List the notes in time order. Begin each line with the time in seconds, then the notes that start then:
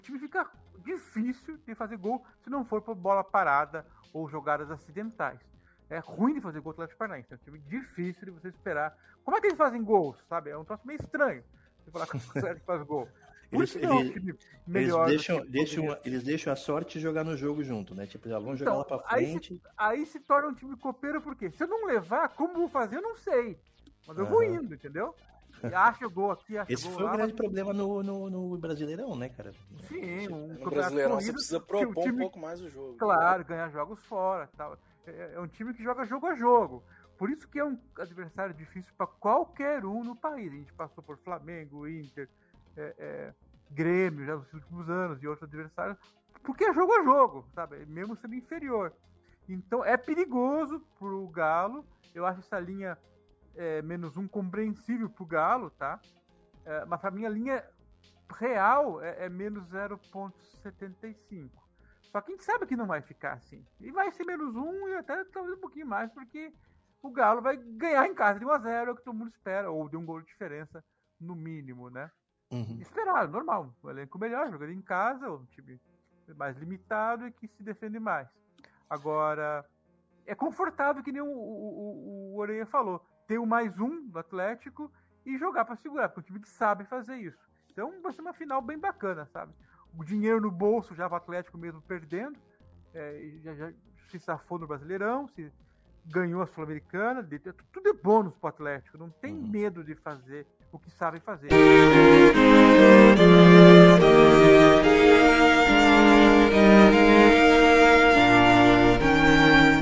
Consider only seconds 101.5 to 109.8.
101.50 D#3 D#4 G4 A#4
101.90 C#4 F4
102.33 G#3 C4 D#4 C5
102.76 G3 A#3
103.15 F3 G#3 F4 D5
103.98 D#3 A#3 G4 D#5
104.40 D#4
104.82 A#3 G#4 F5
105.26 A#4
105.66 G#3 D4
106.51 G3 D#4 D#5
106.91 G#3 F5
107.32 A#3
108.14 A#2 D4
108.99 D#3 C#4 G5